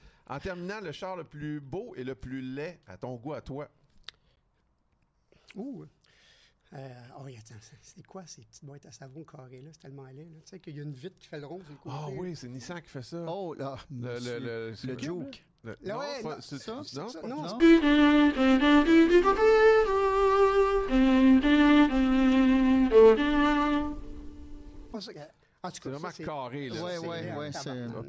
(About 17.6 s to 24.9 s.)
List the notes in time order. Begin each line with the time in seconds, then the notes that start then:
17.60 E4
17.81 D4
18.36 C4
18.60 D4
18.85 E4
19.09 F4
19.23 G4
19.37 A4
19.85 G4
20.88 C4
21.42 D4
21.89 C4
22.90 A3
23.17 D4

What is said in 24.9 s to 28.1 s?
pas ça. En tout c'est cas, vraiment ça, c'est- carré. Là. Ouais, C'est- ouais, ouais, c'est-.